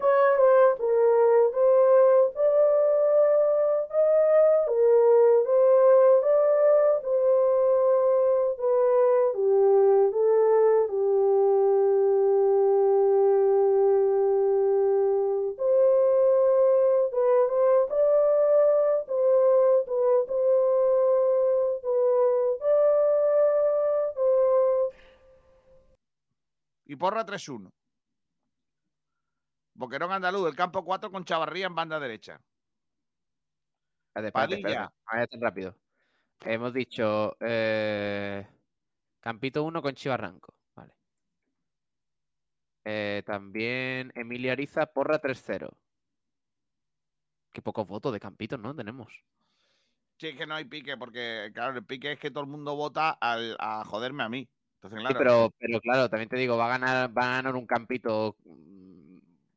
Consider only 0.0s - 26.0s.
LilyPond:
\new Staff \with { instrumentName = "horn" } { \time 4/4 \tempo 4 = 77 cis''8 c''8 ais'4 c''4 d''4~ | d''4 dis''4 ais'4 c''4 | d''4 c''2 b'4 | g'4 a'4 g'2~ |
g'1 | c''2 b'8 c''8 d''4~ | d''8 c''4 b'8 c''2 | b'4 d''2 c''4 | }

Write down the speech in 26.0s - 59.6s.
Y porra 3-1. Boquerón Andaluz, el campo 4 con Chavarría en banda derecha. Espérate, espérate, Padilla. espérate. Vaya tan rápido. Hemos dicho eh, Campito 1 con Chivarranco. Vale. Eh, también Emilia Ariza, porra 3-0. Qué pocos votos de Campito, ¿no? Tenemos. Sí, es que no hay pique, porque claro, el pique es que todo el mundo vota al- a joderme a mí. Entonces, Sí, claro, pero, pero claro, también te digo, va a ganar, va a ganar un Campito. mm,